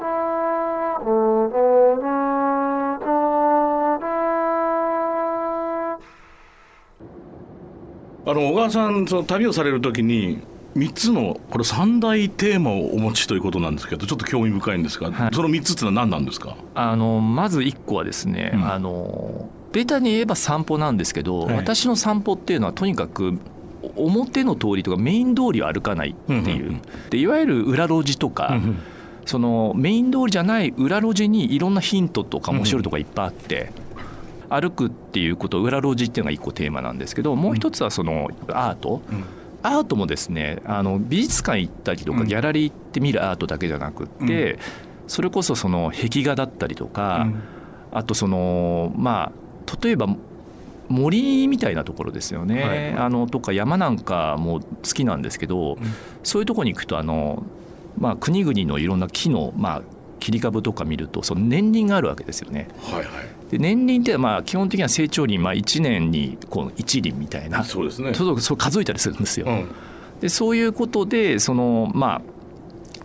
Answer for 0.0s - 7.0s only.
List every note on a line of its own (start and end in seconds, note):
0.00 1.00 E4
1.02 1.50 A3
1.50 2.00 B3
2.00 3.00 C#4
3.04 4.00 D4
4.00 6.00 E4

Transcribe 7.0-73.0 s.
い。あの小川さんその旅をされる時に 3つのこれ3大テーマをお持ちということなんですけどちょっと興味深いんですが、はい、その3つってのは何なんですか？あのまず1個はですね、うん、あのベタに言えば散歩なんですけど、はい、私の散歩っていうのはとにかく 表の通りとかメイン通りを歩かないっていう、でいわゆる裏路地とか、そのメイン通りじゃない裏路地にいろんなヒントとか面白いとかいっぱいあって、歩くっていうこと裏路地っていうのが一個テーマなんですけどもう一つはそのアート、アートもですねあの美術館行ったりとかギャラリー行って見るアートだけじゃなくって、それこそその壁画だったりとか、あとそのまあ例えば森みたいなところですよね、はい、あのとか山なんかも好きなんですけど、うん、そういうとこに行くとあの、まあ、国々のいろんな木の、まあ、切り株とか見るとその年輪があるわけですよね。はいはい。で年輪ってまあ基本的には成長輪、まあ、1年にこう1輪みたいなそうですね。そうそう数えたりするんですよ。うん、でそういうことでそのま